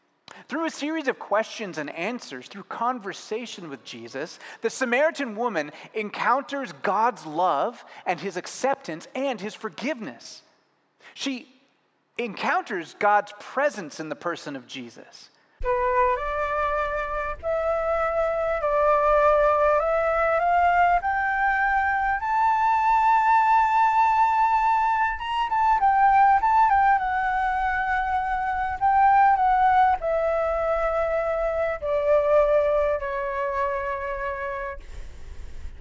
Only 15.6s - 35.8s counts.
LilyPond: \new Staff \with { instrumentName = "flute" } { \time 4/4 \tempo 4 = 100 b'4 d''2 e''4~ | e''4 d''2 e''4 | f''4 g''2 a''4~ | a''1 |
ais''8 a''8 g''4 a''8 g''8 fis''4~ | fis''2 g''4 fis''4 | e''2. d''4~ | d''4 cis''2. | }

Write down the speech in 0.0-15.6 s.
Through a series of questions and answers, through conversation with Jesus, the Samaritan woman encounters God's love and his acceptance and his forgiveness. She encounters God's presence in the person of Jesus.